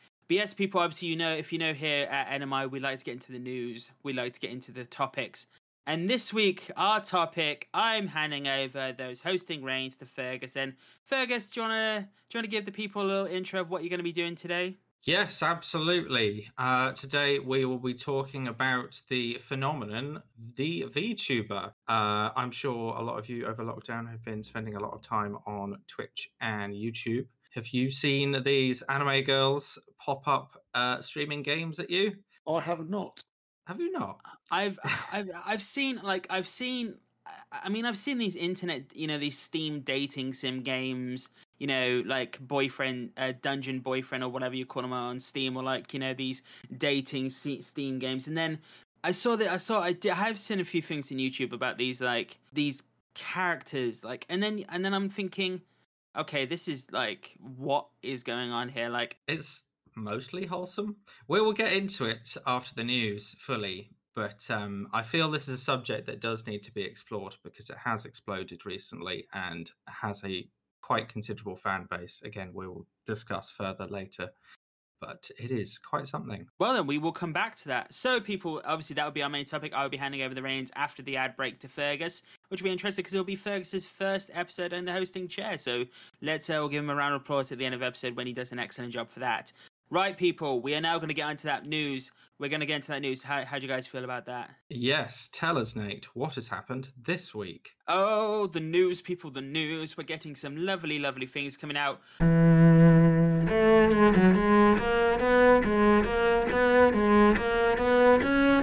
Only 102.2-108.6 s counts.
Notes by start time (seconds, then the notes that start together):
102.20 E3
103.49 A3
103.92 G#3
104.15 F#3
104.34 G#3
104.78 A#3
105.19 B3
105.64 G#3
106.04 A#3
106.51 B3
106.93 G#3
107.36 A#3
107.77 B3
108.22 C#4